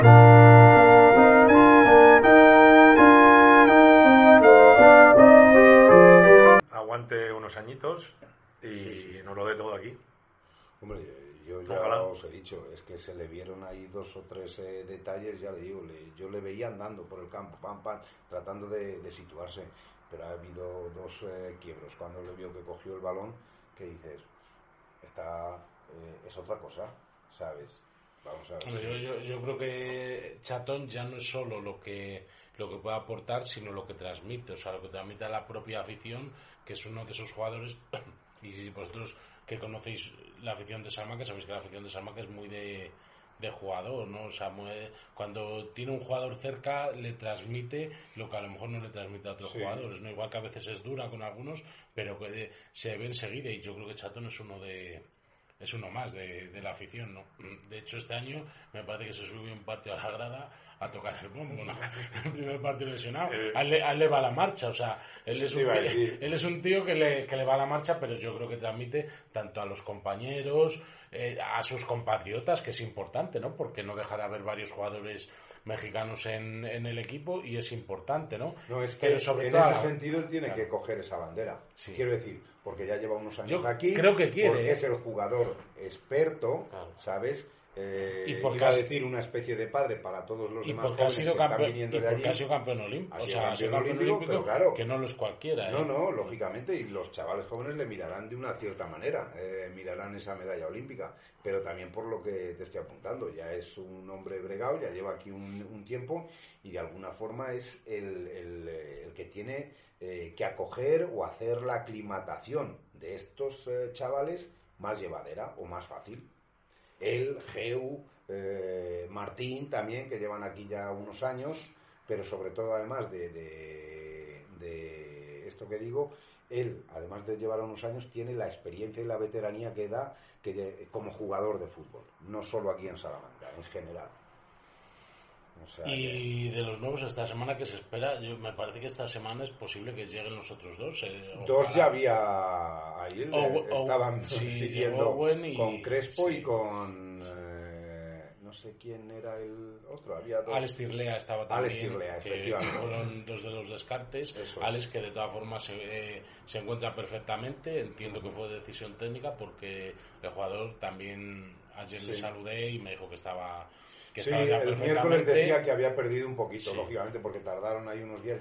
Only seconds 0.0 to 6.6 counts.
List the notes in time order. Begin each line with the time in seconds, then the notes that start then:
0.00 A#2 D4 A#4 F5
0.75 A#3
1.14 C4 D#4
1.47 D4 F4 G#5
1.84 A#3 D4
2.22 D#4 G5
2.96 D4 F4 G#5
3.67 D#4 G5
4.03 C4 D#5
4.40 A3 C5 F5
4.75 B3 D4 D5
5.16 C4 D#4 D#5
5.51 G4 C5
5.87 F3 G#4 D5
6.22 G3 G4 B4
6.44 F4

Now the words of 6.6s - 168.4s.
aguante unos añitos y no lo dé todo aquí. Hombre, yo ya os he dicho, es que se le vieron ahí dos o tres eh, detalles, ya le digo, yo le veía andando por el campo, pam, pam, tratando de, situarse, pero ha habido dos eh, quiebros. Cuando le vio que cogió el balón, que dices, está, eh, es otra cosa, ¿sabes? Vamos a ver. Yo, yo, yo, creo que Chatón ya no es solo lo que lo que puede aportar, sino lo que transmite, o sea, lo que transmite a la propia afición, que es uno de esos jugadores, y si vosotros que conocéis la afición de Salma, que sabéis que la afición de Salma que es muy de, de jugador, ¿no? O sea, cuando tiene un jugador cerca le transmite lo que a lo mejor no le transmite a otros jugadores, ¿no? Igual que a veces es dura con algunos, pero que se ve enseguida y yo creo que Chatón es uno de es uno más de, de la afición, ¿no? De hecho, este año me parece que se subió un partido a la grada a tocar el bombo, ¿no? El primer partido lesionado. Eh. A él, le va la marcha, o sea, él es, un, él, es un tío que le, que le va la marcha, pero yo creo que transmite tanto a los compañeros, eh, a sus compatriotas, que es importante, ¿no? Porque no deja de haber varios jugadores mexicanos en, en el equipo y es importante, ¿no? No, es que sobre en ese sentido él tiene que coger esa bandera. Quiero decir, porque ya lleva unos años aquí. Creo que quiere. Porque es el jugador experto, ¿sabes? Eh, y porque iba a decir una especie de padre para todos los demás porque ha sido campeón, y porque ha sido campeón olímpico, o sea, ha sido campeón olímpico, claro, que no lo es cualquiera. No, ¿eh? no, lógicamente, y los chavales jóvenes le mirarán de una cierta manera, eh, mirarán esa medalla olímpica, pero también por lo que te estoy apuntando, ya es un hombre bregado, ya lleva aquí un, tiempo y de alguna forma es el, el, el que tiene eh, que acoger o hacer la aclimatación de estos chavales más llevadera o más fácil él, Geu, eh, Martín también, que llevan aquí ya unos años, pero sobre todo además de, de, esto que digo, él, además de llevar unos años, tiene la experiencia y la veteranía que da que como jugador de fútbol, no solo aquí en Salamanca, en general y de los nuevos esta semana que se espera, yo, me parece que esta semana es posible que lleguen los otros dos. Eh, dos ya había ahí, eh, estaban siguiendo con Crespo y con eh, no sé quién era el otro, había dos. Alex Tirlea estaba también, que fueron dos de los descartes. Alex que de todas formas se, se encuentra perfectamente, entiendo que fue decisión técnica porque el jugador también ayer le saludé y me dijo que estaba sí, el miércoles decía que había perdido un poquito, lógicamente, porque tardaron ahí unos días